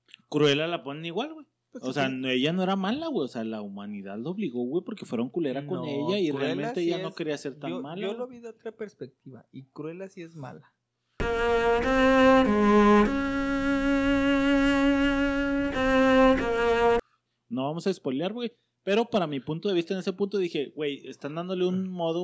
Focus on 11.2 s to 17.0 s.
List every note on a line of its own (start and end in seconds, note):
11.20 11.82 A#3
11.84 12.45 C4
12.45 13.06 G#3
13.06 15.71 C#4
15.74 16.37 C4
16.39 17.00 A#3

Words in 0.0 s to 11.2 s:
Cruella la ponen igual, güey. Pues O sea, no- ella no era mala, güey. O sea, la humanidad lo obligó, güey, porque fueron culera con ella y realmente sí ella no quería ser tan yo, mala. Yo lo vi de otra perspectiva. Y Cruella sí es mala.